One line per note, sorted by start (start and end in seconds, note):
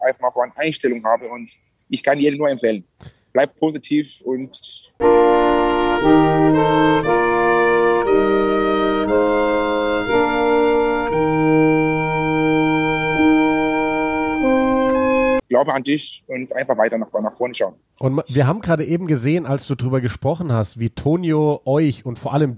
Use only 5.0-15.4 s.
5.00 6.00 A#3
5.00 6.00 D4
5.00 6.00 F4
5.00 6.53 A#4
6.00 7.02 D#3
6.00 7.03 D#4
6.00 6.51 G4
6.53 7.04 A4
6.53 7.03 C5
7.03 8.04 A#3
7.03 8.04 F4
7.03 9.08 A#4
7.03 8.04 D5
8.04 9.05 G3
8.04 10.08 D#4
8.04 9.07 D#5
9.05 10.07 G#3
9.05 10.05 C5
9.05 11.10 F5
10.05 11.11 A#3
10.05 11.08 D4
10.05 14.37 A#4
11.08 13.14 D#3
11.08 15.40 D#4
11.08 14.92 G5
13.15 14.41 D#4
14.41 15.40 C4
14.41 15.40 C5
14.93 15.40 G#5